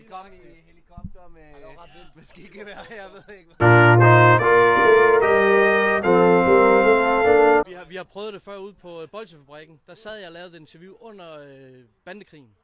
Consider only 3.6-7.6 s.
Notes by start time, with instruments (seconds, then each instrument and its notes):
3.60 tuba A#2, trombone D4, horn F4, trumpet A#4
3.99 trombone D#4, trumpet C5
4.38 tuba A#3, trombone F4, horn A#4, trumpet D5
4.84 tuba A3
5.20 tuba G3, trombone G4, trumpet D#5
6.02 tuba F3, trombone C4, horn A4, trumpet F5
6.45 tuba G3, horn A#4
6.83 tuba A3, horn A4
7.24 tuba A#3, trombone D4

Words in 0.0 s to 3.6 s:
De kom i helikopter med, med skigevær, jeg ved ikke hvad.